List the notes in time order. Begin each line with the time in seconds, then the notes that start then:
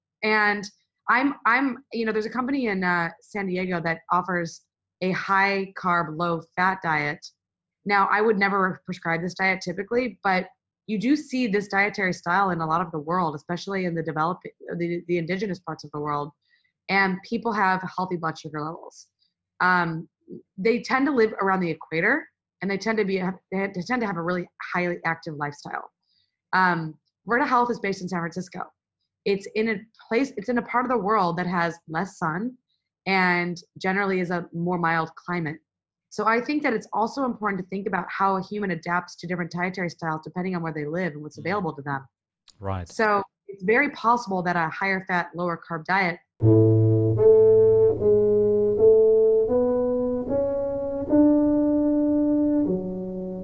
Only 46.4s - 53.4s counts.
46.41 A2
47.16 A3
47.99 G#3
48.77 A3
49.48 B3
50.28 C#4
51.09 D4
52.66 F#3